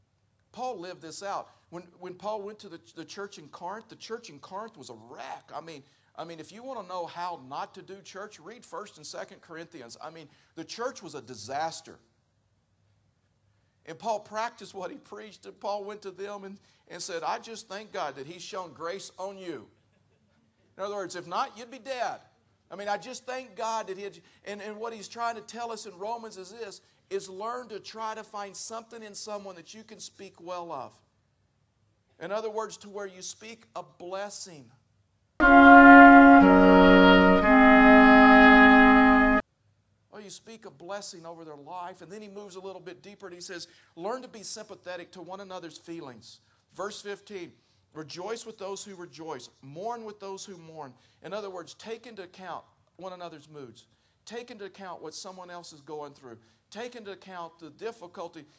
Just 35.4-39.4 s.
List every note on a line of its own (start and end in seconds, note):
35.40 36.40 C#4
35.40 37.44 C#4
35.40 36.40 F4
35.40 36.44 F5
36.40 37.40 F#3
36.40 37.42 A#4
36.40 39.40 D#5
37.41 39.40 G#3
37.41 39.40 C4
37.41 39.40 G#4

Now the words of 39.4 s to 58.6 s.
Or you speak a blessing over their life. And then he moves a little bit deeper and he says, Learn to be sympathetic to one another's feelings. Verse 15 Rejoice with those who rejoice, mourn with those who mourn. In other words, take into account one another's moods, take into account what someone else is going through, take into account the difficulty.